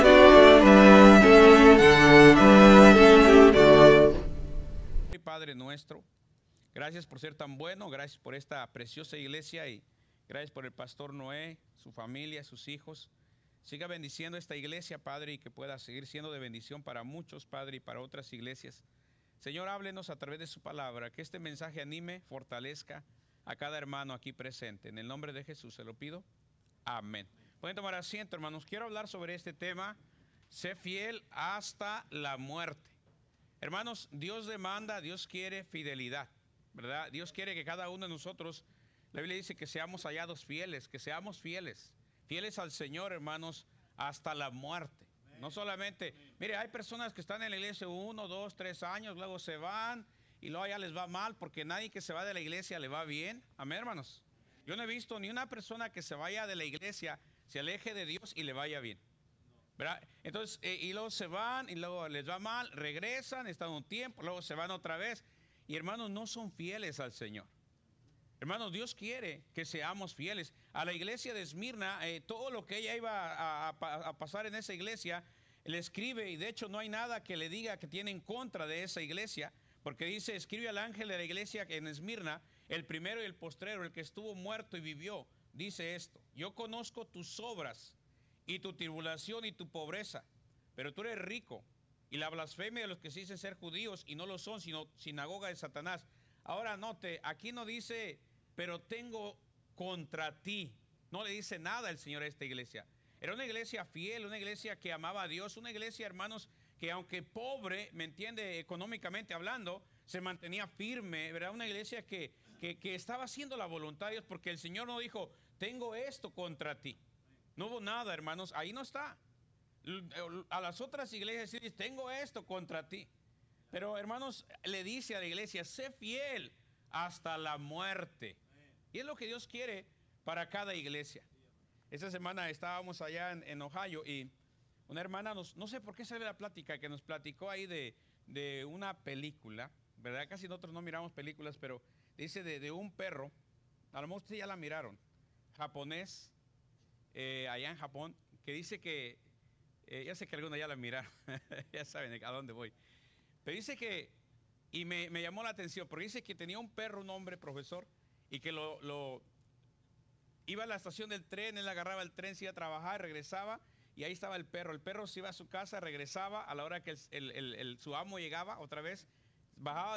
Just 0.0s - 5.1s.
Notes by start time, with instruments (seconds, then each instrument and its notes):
0.00 cello B3, violin F#4 D5
0.06 viola D4
0.34 cello A3
0.59 cello G3, violin B4
0.66 violin E5
1.20 cello A3, viola C#4, violin A4
1.77 cello D3, viola D4, violin F#5
2.35 cello G3, violin B4 E5
2.93 cello A3, viola C#4, violin A4
3.26 violin G4
3.52 cello D3, viola A3, violin F#4 D5